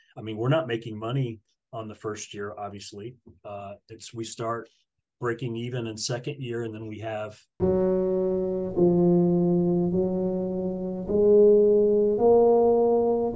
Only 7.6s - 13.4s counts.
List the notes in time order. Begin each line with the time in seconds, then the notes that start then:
7.60 F#3
8.76 F3
9.91 F#3
11.08 G#3
12.17 A#3